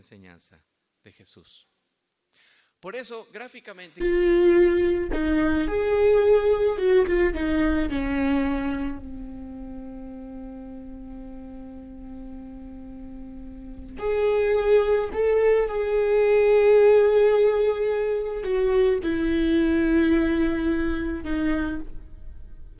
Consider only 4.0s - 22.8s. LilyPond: \new Staff \with { instrumentName = "viola" } { \time 4/4 \tempo 4 = 108 f'2 dis'4 gis'4~ | gis'4 fis'8 f'8 dis'4 cis'4~ | cis'4 c'2.~ | c'1~ |
c'2 gis'2 | a'4 gis'2.~ | gis'2 fis'4 e'4~ | e'2. dis'4 | }